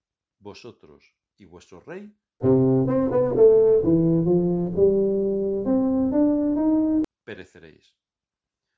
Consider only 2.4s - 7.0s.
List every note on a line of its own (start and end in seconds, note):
2.42 2.87 C3
2.87 3.10 C4
3.11 3.34 B3
3.36 3.82 A3
3.83 4.25 E3
4.25 4.72 F3
4.76 5.65 G3
5.65 6.11 C4
6.11 6.55 D4
6.55 7.02 D#4